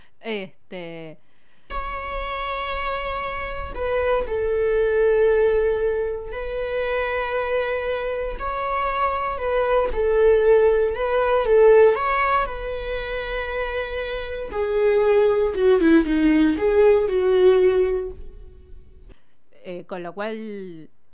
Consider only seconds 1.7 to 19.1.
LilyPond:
\new Staff \with { instrumentName = "viola" } { \time 4/4 \tempo 4 = 117 cis''1 | b'4 a'2.~ | a'4 b'2.~ | b'4 cis''2 b'4 |
a'2 b'4 a'4 | cis''4 b'2.~ | b'4 gis'2 fis'8 e'8 | dis'4 gis'4 fis'2 | }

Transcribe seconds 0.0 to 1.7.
Este,